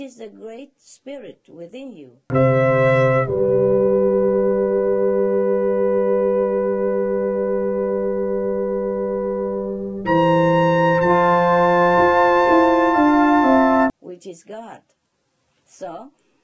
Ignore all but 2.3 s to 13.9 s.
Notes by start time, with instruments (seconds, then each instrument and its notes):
2.30 tuba C3, trombone G4, horn C5, trumpet E5
3.27 tuba G3, horn B4, trumpet D5
10.05 tuba E3, horn C5, trumpet A#5
11.00 tuba F3, trombone F4, trumpet A5
11.97 tuba F4
12.49 tuba E4
12.93 tuba D4, horn F5
13.43 tuba C4, horn E5